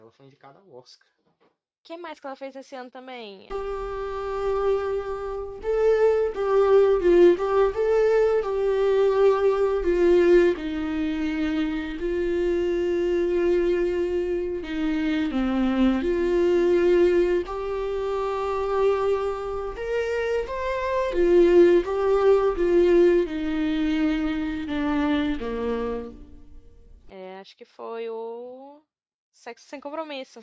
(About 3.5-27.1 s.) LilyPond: \new Staff \with { instrumentName = "viola" } { \time 4/4 \tempo 4 = 85 g'2. a'4 | g'4 f'8 g'8 a'4 g'4~ | g'4 f'4 dis'2 | f'2.~ f'8. dis'16~ |
dis'8. c'4 f'2 g'16~ | g'2. ais'4 | c''4 f'4 g'4 f'4 | dis'2 d'4 ais4 | }